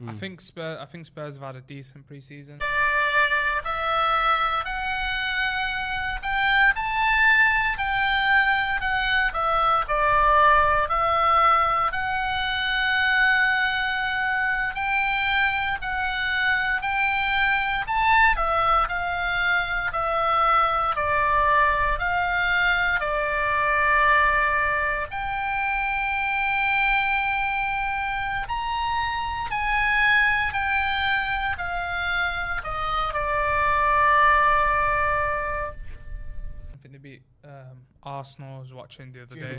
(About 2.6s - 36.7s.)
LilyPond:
\new Staff \with { instrumentName = "oboe" } { \time 4/4 \tempo 4 = 58 d''4 e''4 fis''4. g''8 | a''4 g''4 fis''8 e''8 d''4 | e''4 fis''2~ fis''8. g''16~ | g''8. fis''4 g''4 a''8 e''8 f''16~ |
f''8. e''4 d''4 f''4 d''16~ | d''4.~ d''16 g''2~ g''16~ | g''4 ais''4 gis''4 g''4 | f''4 dis''8 d''2~ d''8 | }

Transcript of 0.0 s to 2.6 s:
I think Spurs. I think Spurs have had a decent pre-season.